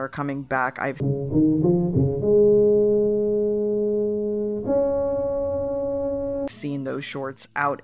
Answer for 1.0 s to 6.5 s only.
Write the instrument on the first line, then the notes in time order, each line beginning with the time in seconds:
tuba
1.00 C#3
1.32 D#3
1.62 F3
1.95 C#3
2.21 G#3
4.66 C#4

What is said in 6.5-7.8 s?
seen those shorts out